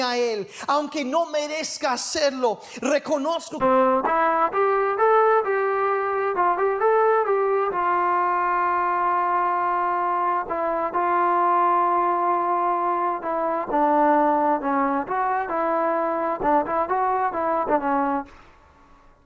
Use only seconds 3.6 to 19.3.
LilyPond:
\new Staff \with { instrumentName = "trombone" } { \time 4/4 \tempo 4 = 131 c'4 e'4 g'4 a'4 | g'2 f'8 g'8 a'4 | g'4 f'2.~ | f'2. e'4 |
f'1~ | f'4 e'4 d'2 | cis'4 fis'4 e'2 | d'8 e'8 fis'4 e'8. d'16 cis'4 | }